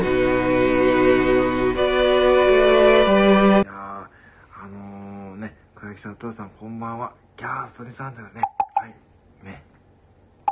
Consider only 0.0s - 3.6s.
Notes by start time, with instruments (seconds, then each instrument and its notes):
0.00 cello B2, viola D#4, violin F#4 B4
1.74 cello B3, viola F#4, violin B4 D5
2.48 cello A3
3.06 cello G3, viola G4